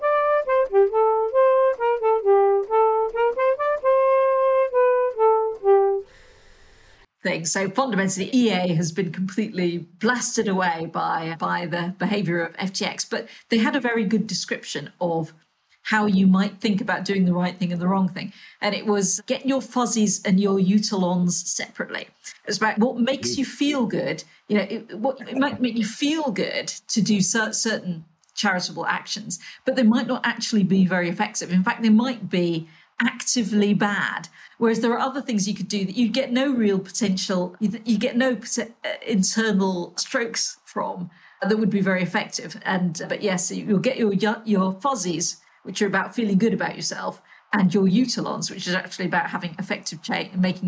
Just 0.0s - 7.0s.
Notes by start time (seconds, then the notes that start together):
0.00 D5
0.45 C5
0.68 G4
0.89 A4
1.31 C5
1.78 A#4
1.99 A4
2.21 G4
2.67 A4
3.13 A#4
3.35 C5
3.56 D5
3.82 C5
4.70 B4
5.13 A4
5.60 G4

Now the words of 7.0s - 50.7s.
thing. So fundamentally, EA has been completely blasted away by by the behavior of FTX. But they had a very good description of how you might think about doing the right thing and the wrong thing. And it was get your fuzzies and your utilons separately. It's about what makes you feel good. You know, it, what it might make you feel good to do certain charitable actions, but they might not actually be very effective. In fact, they might be actively bad. Whereas there are other things you could do that you get no real potential, you, get no uh, internal strokes from that would be very effective. And but yes, you'll get your your fuzzies, which are about feeling good about yourself, and your utilons, which is actually about having effective change and making